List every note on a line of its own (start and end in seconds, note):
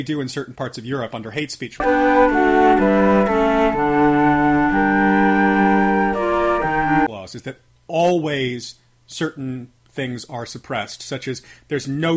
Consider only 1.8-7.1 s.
1.80 2.29 B3
1.80 3.26 D4
1.80 2.30 B4
1.80 2.28 G5
2.29 2.77 A3
2.29 2.79 F#4
2.29 2.79 F#5
2.78 3.26 G3
2.78 3.26 B4
2.78 3.75 E5
3.26 3.73 A3
3.26 3.74 C#4
3.26 4.70 A4
3.73 4.69 D3
3.73 6.15 D4
3.73 4.71 F#5
4.71 6.13 G3
4.71 7.07 A#4
4.71 6.14 G5
6.13 6.61 A#3
6.13 6.61 F4
6.13 6.61 D5
6.61 7.07 D#3
6.61 6.84 D#4
6.61 7.07 G5
6.84 7.07 D4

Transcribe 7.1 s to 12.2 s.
laws, is that always certain things are suppressed, such as there's no